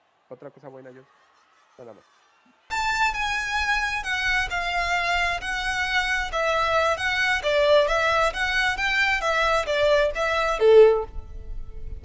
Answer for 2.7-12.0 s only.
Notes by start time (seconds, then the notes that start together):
2.70 A5
3.13 G#5
4.03 F#5
4.50 F5
5.40 F#5
6.32 E5
6.97 F#5
7.42 D5
7.88 E5
8.33 F#5
8.77 G5
9.20 E5
9.66 D5
10.15 E5
10.59 A4